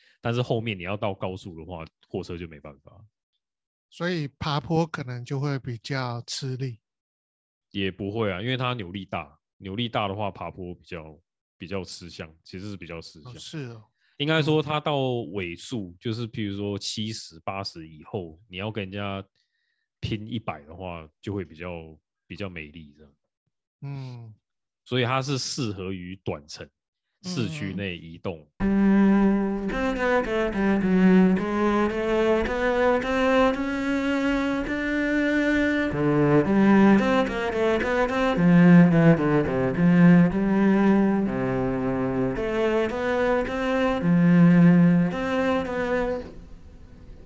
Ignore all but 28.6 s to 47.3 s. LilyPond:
\new Staff \with { instrumentName = "cello" } { \time 4/4 \tempo 4 = 109 g2 c'8 b8 a8 g8 | fis4 gis4 a4 b4 | c'4 cis'2 d'4~ | d'4~ d'16 d4 g4 c'8 ais16~ |
ais16 a8 b8 c'8 f4 e8 d8 c16~ | c16 f4 g4.~ g16 c4~ | c4 a4 b4 c'4 | f2 c'4 b4 | }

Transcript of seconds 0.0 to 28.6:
但是后面你要到高速的话，货车就没办法。所以爬坡可能就会比较吃力，也不会啊，因为它扭力大，扭力大的话爬坡比较比较吃香，其实是比较吃香。是哦，应该说它到尾数，就是譬如说七十八十以后，你要跟人家拼一百的话，就会比较比较美丽这样。嗯，所以它是适合于短程市区内移动。